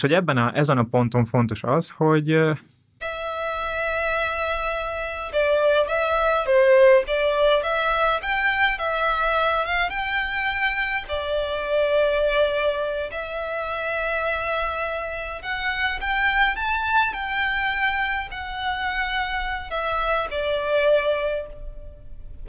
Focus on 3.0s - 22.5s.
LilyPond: \new Staff \with { instrumentName = "violin" } { \time 4/4 \tempo 4 = 104 e''1 | d''4 e''4 c''4 d''4 | e''4 g''4 e''4. f''8 | g''2 d''2~ |
d''4. e''2~ e''8~ | e''4. fis''4 g''4 a''8~ | a''8 g''2 fis''4.~ | fis''4 e''4 d''2 | }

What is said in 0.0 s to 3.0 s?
hogy ebben a, ezen a ponton fontos az, hogy